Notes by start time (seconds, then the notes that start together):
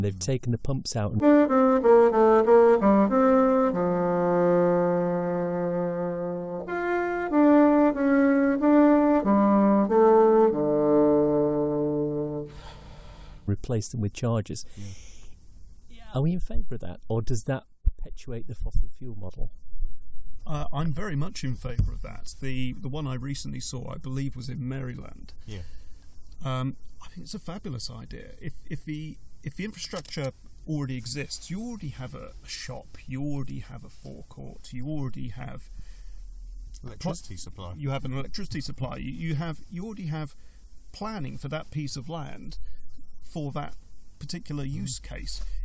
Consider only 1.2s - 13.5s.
1.20 D4
1.48 C4
1.82 A#3
2.11 A3
2.45 A#3
2.80 G3
3.09 C4
3.72 F3
6.67 F4
7.30 D4
7.94 C#4
8.59 D4
9.23 G3
9.88 A3
10.51 D3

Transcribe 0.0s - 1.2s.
they've taken the pumps out and